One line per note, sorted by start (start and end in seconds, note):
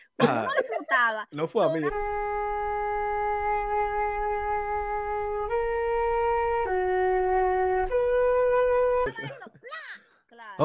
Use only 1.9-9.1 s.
1.90 5.49 G#4
5.49 6.66 A#4
6.66 7.86 F#4
7.89 9.06 B4